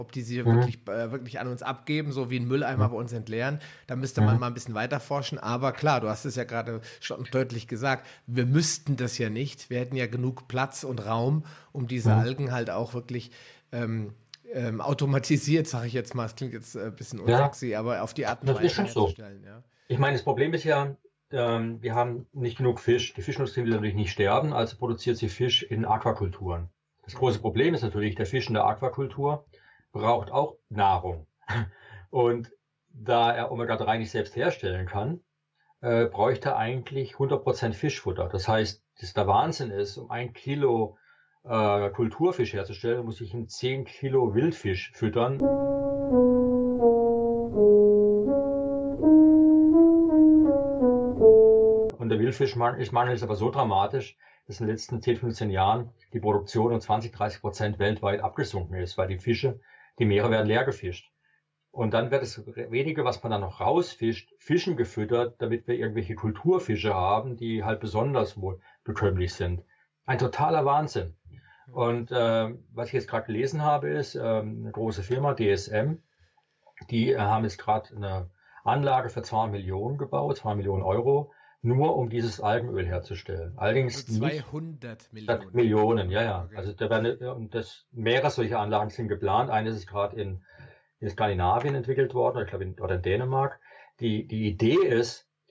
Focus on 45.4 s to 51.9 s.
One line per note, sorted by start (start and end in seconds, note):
45.40 46.10 C#4
46.10 46.79 B3
46.79 47.51 A#3
47.54 48.25 G#3
48.25 48.97 C#4
49.01 49.71 D#4
49.71 50.07 E4
50.07 50.43 D#4
50.44 50.80 C#4
50.80 51.16 B3
51.19 51.90 A3